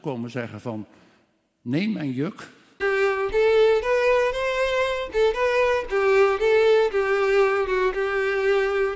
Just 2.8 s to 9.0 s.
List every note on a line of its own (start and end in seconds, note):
2.80 3.29 G4
3.32 3.81 A4
3.81 4.32 B4
4.32 5.09 C5
5.12 5.33 A4
5.33 5.85 B4
5.89 6.39 G4
6.39 6.90 A4
6.91 7.67 G4
7.67 7.93 F#4
7.93 8.96 G4